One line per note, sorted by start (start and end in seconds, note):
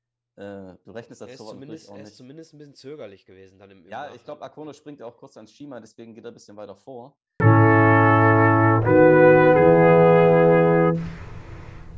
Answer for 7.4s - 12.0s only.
7.40 8.82 A2
7.40 8.81 C#4
7.40 8.84 E4
7.40 8.81 A4
8.82 9.56 D#3
8.82 10.94 B3
8.82 9.55 F#4
8.82 9.55 B4
9.55 10.97 E3
9.55 10.97 E4
9.55 10.96 G#4